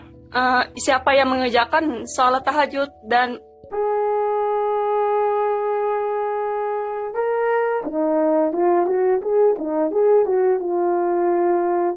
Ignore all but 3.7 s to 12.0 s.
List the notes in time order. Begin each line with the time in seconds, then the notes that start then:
3.71 G#4
7.14 A#4
7.84 D#4
8.52 F4
8.86 F#4
9.21 G#4
9.58 D#4
9.91 G#4
10.25 F#4
10.59 F4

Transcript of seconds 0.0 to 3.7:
uh, siapa yang mengerjakan sholat tahajud dan